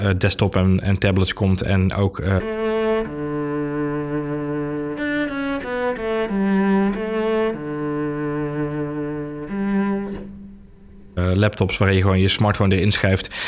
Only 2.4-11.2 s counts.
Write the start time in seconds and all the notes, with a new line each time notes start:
2.40 A3
3.05 D3
4.97 D4
5.28 C#4
5.63 B3
5.96 A3
6.29 G3
6.94 A3
7.54 D3
9.49 G3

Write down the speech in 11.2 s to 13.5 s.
laptops waarin je gewoon je smartphone erin schuift